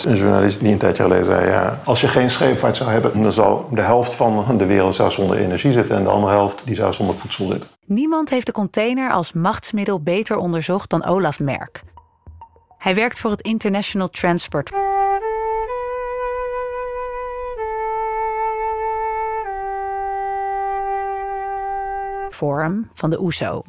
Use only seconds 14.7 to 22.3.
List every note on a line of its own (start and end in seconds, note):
14.72 15.19 G4
15.20 15.67 A4
15.67 17.57 B4
17.57 19.44 A4
19.44 22.30 G4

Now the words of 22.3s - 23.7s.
Forum van de OESO,